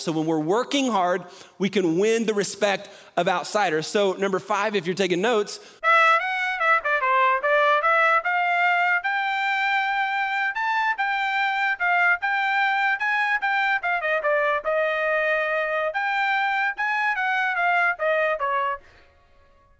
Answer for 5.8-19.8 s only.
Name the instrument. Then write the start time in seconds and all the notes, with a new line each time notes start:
trumpet
5.82 E5
6.19 F#5
6.59 E5
6.84 D5
7.01 C5
7.42 D5
7.82 E5
8.24 F5
9.03 G5
10.55 A5
10.97 G5
11.79 F5
12.21 G5
12.99 G#5
13.41 G5
13.82 F5
14.01 D#5
14.22 D5
14.64 D#5
15.93 G5
16.76 G#5
17.15 F#5
17.55 F5
17.98 D#5
18.39 C#5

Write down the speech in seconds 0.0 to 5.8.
So when we're working hard, we can win the respect of outsiders. So, number five, if you're taking notes,